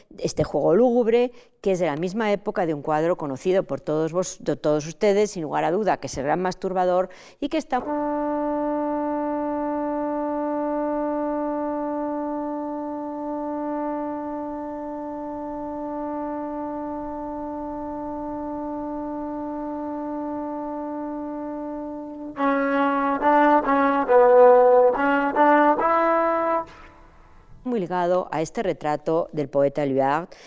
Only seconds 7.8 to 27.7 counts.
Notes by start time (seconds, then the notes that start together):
7.80 D4
22.36 C#4
23.20 D4
23.65 C#4
24.07 B3
24.95 C#4
25.34 D4
25.79 E4